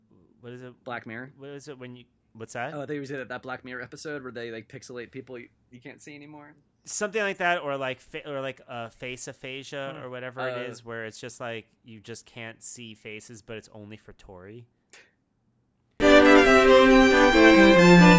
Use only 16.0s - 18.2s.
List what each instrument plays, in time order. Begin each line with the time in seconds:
16.00 cello B3, viola D4, violin G4 D5
16.25 violin E5
16.35 violin F5
16.44 viola C4, cello C4, violin E5
16.67 violin C5
16.90 violin G5
17.11 cello B3, viola D4
17.32 cello A3, viola E4, violin C5
17.55 cello G3
17.74 cello F3, viola F4, violin A5
17.98 viola D4, violin B4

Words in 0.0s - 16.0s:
what is it Black Mirror. what is it when you what's that? Oh, they was that that Black Mirror episode where they like pixelate people you, you can't see anymore. Something like that or like fa- or like uh, face aphasia Hmm. or whatever Uh, it is where it's just like you just can't see faces but it's only for Tori.